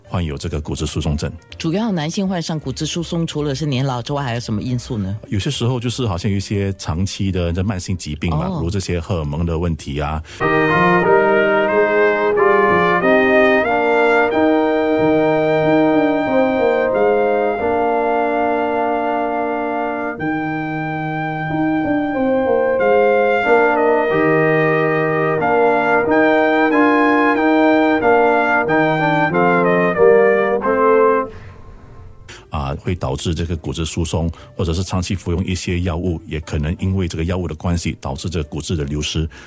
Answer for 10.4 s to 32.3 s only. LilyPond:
<<
  \new Staff \with { instrumentName = "trumpet" } { \time 4/4 \tempo 4 = 92 dis''4 ais'4 c''4 d''4 | dis''4 f''4 g''2~ | g''2 f''2~ | f''2. g''4~ |
g''2. f''4~ | f''8 dis''2~ dis''8 f''4 | g''4 gis''4 g''4 f''4 | g''4 f''8 dis''8 d''4 c''4 | }
  \new Staff \with { instrumentName = "horn" } { \time 4/4 ais'2 gis'2 | g'4 ais'2.~ | ais'4 c''2 ais'4~ | ais'1~ |
ais'2 c''2 | ais'1~ | ais'1~ | ais'4 a'4 ais'4 a'4 | }
  \new Staff \with { instrumentName = "trombone" } { \time 4/4 g'8 f'8 dis'2 f'4 | dis'4 d'4 dis'2~ | dis'2. d'4~ | d'2. dis'4~ |
dis'1 | d'4 g'2 d'4 | dis'4 f'4 dis'4 d'4 | dis'8 d'8 c'4 ais4 c'4 | }
  \new Staff \with { instrumentName = "tuba" } { \time 4/4 dis8 f8 g4 gis4 g8 f8 | c'4 ais4 dis'4 dis4 | dis'8 d'8 c'8 ais8 gis4 ais4~ | ais2. dis4~ |
dis4 dis'8 d'8 c'8 ais8 gis4 | ais4 dis2 ais4 | dis'4 d'4 dis'4 ais4 | dis4 f4 g4 a4 | }
>>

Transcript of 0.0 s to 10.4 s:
患有这个骨质疏松症，主要男性患上骨质疏松，除了是年老之外，还有什么因素呢？有些时候就是好像有一些长期的这慢性疾病嘛，如这些荷尔蒙的问题啊，